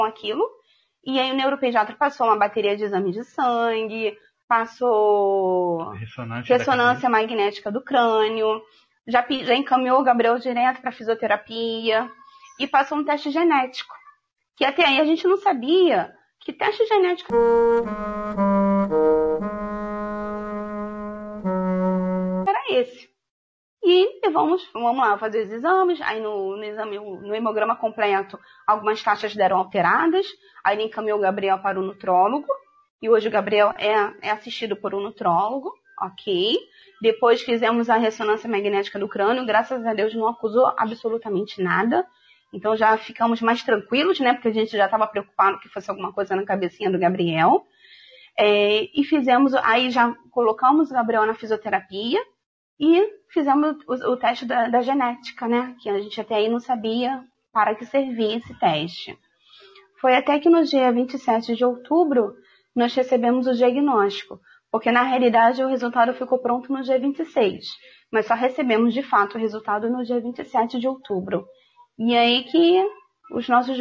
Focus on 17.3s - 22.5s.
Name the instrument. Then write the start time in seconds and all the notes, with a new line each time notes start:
bassoon
17.30 A#3
17.84 G#3
18.35 G3
18.88 D#3
19.39 G#3
21.43 F#3